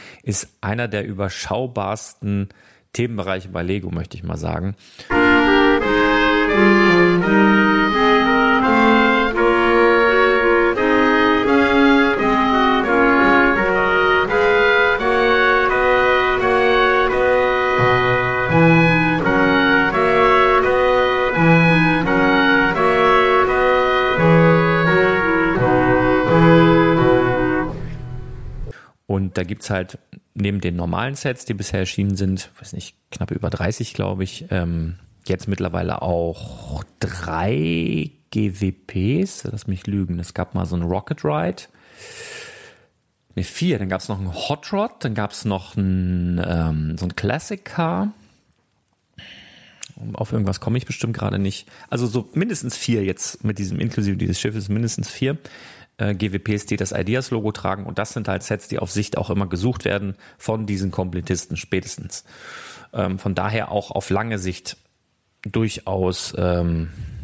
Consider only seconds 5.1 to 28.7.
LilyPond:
<<
  \new Staff \with { instrumentName = "oboe" } { \time 4/4 \tempo 4 = 85 ais'4 c''4 d''4 dis''4~ | dis''4 f''4 cis''2 | dis''4 f''4 dis''4 cis''4~ | cis''16 dis''8. f''4 fis''4 dis''4 |
fis''4 dis''2 gis''4 | fis''4 e''4 dis''4 gis''4 | fis''4 e''4 dis''4 cis''4~ | cis''4 b'2. | }
  \new Staff \with { instrumentName = "trumpet" } { \time 4/4 f'8 g'8 gis'2 ais'4 | gis'8 ais'8 c''4 ais'2 | gis'2~ gis'8 fis'8 f'4 | ais'4 b'4 cis''4 b'4 |
cis''4 b'2. | ais'4 cis''4 b'2 | ais'4 cis''4 b'2 | ais'4 fis'4 gis'4 fis'4 | }
  \new Staff \with { instrumentName = "clarinet" } { \time 4/4 d'4 dis'4 f'4 dis'4 | c'2 f'4 fis'8 f'8 | dis'4 cis'4 c'4 cis'4 | fis'4 gis'4 fis'2~ |
fis'2. e'8 dis'8 | cis'4 fis'2 e'8 dis'8 | cis'4 fis'2 gis'4 | fis'8 e'8 dis'4 e'4. dis'8 | }
  \new Staff \with { instrumentName = "double bass" } { \time 4/4 ais4 gis4 g8 f8 g4 | gis4 a4 ais2 | c'4 cis'4 gis4 ais8 gis8 | fis4 gis4 ais4 b4 |
ais4 b4 b,4 e4 | fis4 ais4 b4 e4 | fis4 ais4 b4 e4 | fis4 b,4 e4 b,4 | }
>>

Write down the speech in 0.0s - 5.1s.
ist einer der überschaubarsten Themenbereiche bei Lego, möchte ich mal sagen.